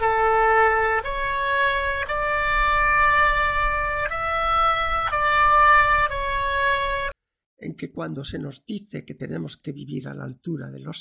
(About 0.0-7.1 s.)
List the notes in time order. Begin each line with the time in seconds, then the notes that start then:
0.00 A4
1.04 C#5
2.08 D5
4.10 E5
5.11 D5
6.09 C#5